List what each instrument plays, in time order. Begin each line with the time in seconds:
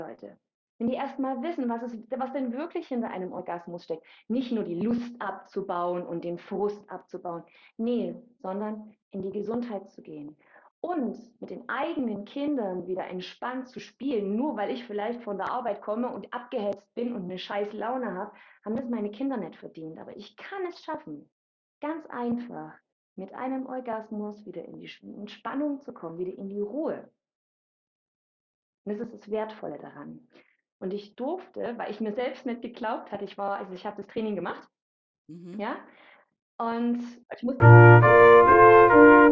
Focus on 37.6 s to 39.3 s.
37.60 tuba A#2, trombone D4, horn F4, trumpet A#4
38.01 tuba A#3, trombone F4, horn A#4, trumpet D5
38.46 tuba F4, horn A4, trumpet C5
38.89 tuba D4, trumpet A#4, horn A#4